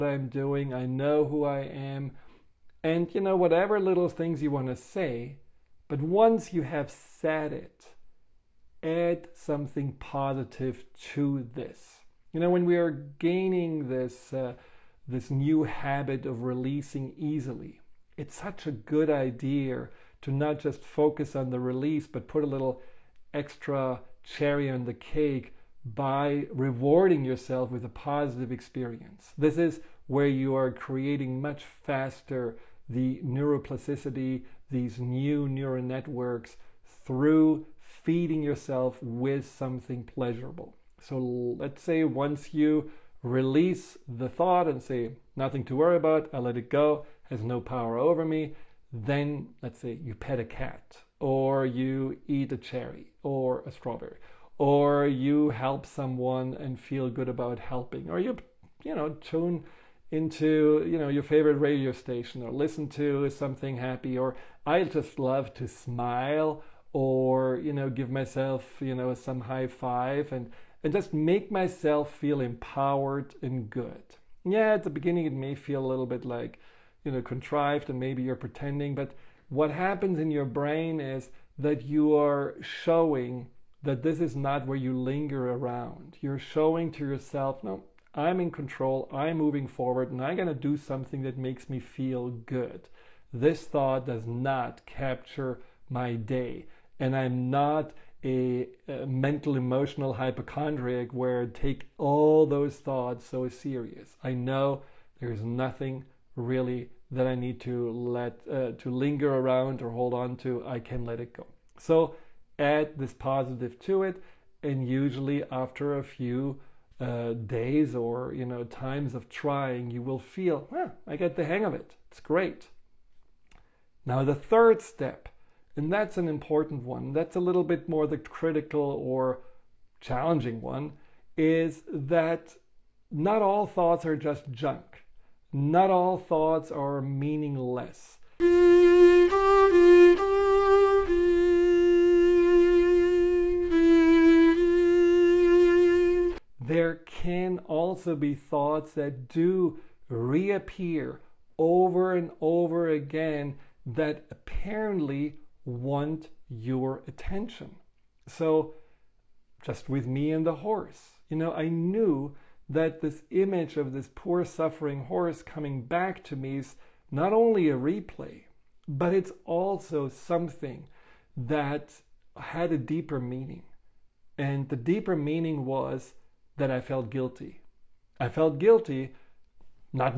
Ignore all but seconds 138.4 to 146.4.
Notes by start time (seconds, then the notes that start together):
138.40 F4
139.30 G4
139.70 F4
140.17 G4
141.07 F4
143.71 E4
144.55 F4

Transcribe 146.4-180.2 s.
There can also be thoughts that do reappear over and over again that apparently want your attention. So, just with me and the horse, you know, I knew that this image of this poor suffering horse coming back to me is not only a replay, but it's also something that had a deeper meaning. And the deeper meaning was that I felt guilty. I felt guilty not